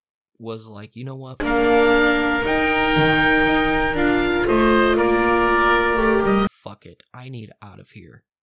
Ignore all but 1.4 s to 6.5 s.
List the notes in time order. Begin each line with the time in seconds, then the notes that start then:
1.40 A#3 D4 A#4 F5
2.44 D#4 G5
2.96 D#3
3.45 D#4
3.94 D4 F4 F5
4.47 A3 C5 D#5
4.96 A#3 A#4 D5
5.96 A3 G4
6.23 G3 D#5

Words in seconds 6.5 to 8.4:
Fuck it. I need out of here.